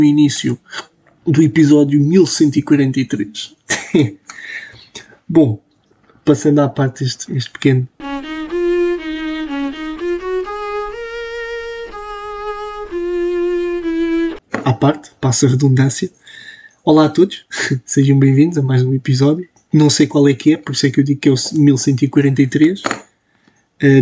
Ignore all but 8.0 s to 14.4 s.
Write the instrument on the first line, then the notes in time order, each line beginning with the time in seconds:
viola
8.00 C#4
8.23 D#4
8.50 F4
8.98 D#4
9.47 C#4
9.72 D#4
9.99 F4
10.20 F#4
10.45 G#4
10.92 A#4
11.91 G#4
12.91 F4
13.82 E4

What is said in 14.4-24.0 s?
à parte, passa a redundância. Olá a todos, sejam bem-vindos a mais um episódio. Não sei qual é que é, por isso é que eu digo que é o 1143 uh,